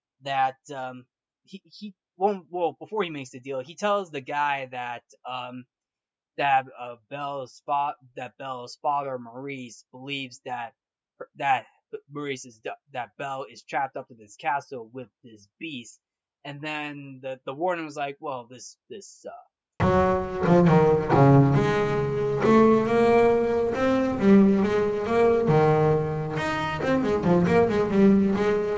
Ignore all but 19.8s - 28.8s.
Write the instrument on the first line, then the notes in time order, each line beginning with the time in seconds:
double bass
19.80 F#3
20.46 F3
20.67 D#3
21.14 C#3
21.54 G#3
22.44 A3
22.86 A#3
23.74 C4
24.19 G3
24.63 G#3
25.06 A#3
25.48 D#3
26.37 D#4
26.82 C4
27.03 G#3
27.24 F3
27.46 A#3
27.69 G#3
27.90 G3
28.35 G#3